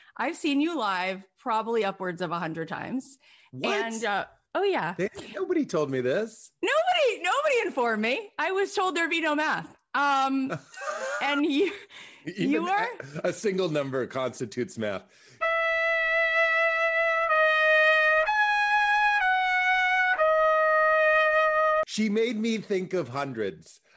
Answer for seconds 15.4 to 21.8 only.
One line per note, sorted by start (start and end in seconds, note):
15.41 17.28 E5
17.28 18.24 D#5
18.26 19.20 G#5
19.20 20.15 F#5
20.17 21.83 D#5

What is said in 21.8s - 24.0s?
She made me think of hundreds.